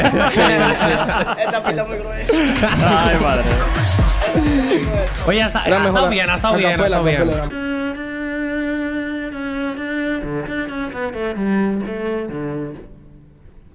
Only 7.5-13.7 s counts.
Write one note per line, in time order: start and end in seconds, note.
7.50 7.95 C#4
7.95 9.32 D4
9.32 9.77 C#4
9.77 10.22 D4
10.23 10.46 D3
10.46 10.69 D4
10.69 10.91 C#4
10.92 11.13 B3
11.13 11.35 A3
11.35 11.81 G3
11.86 12.29 A3
12.29 12.74 D3